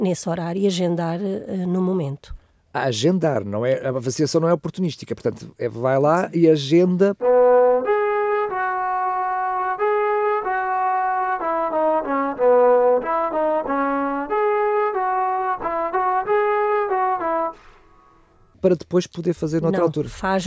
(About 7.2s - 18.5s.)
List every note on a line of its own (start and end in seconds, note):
7.20 7.84 B3
7.84 8.49 G#4
8.49 9.78 F#4
9.78 10.43 G#4
10.44 11.40 F#4
11.40 11.71 E4
11.71 12.03 D#4
12.04 12.36 C#4
12.36 13.01 B3
13.01 13.32 E4
13.32 13.64 D#4
13.66 14.29 C#4
14.29 14.94 G#4
14.94 15.58 F#4
15.63 15.93 E4
15.93 16.25 F#4
16.26 16.89 G#4
16.89 17.20 F#4
17.20 17.52 E4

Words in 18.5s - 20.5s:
para depois poder fazer noutra Não, altura. faz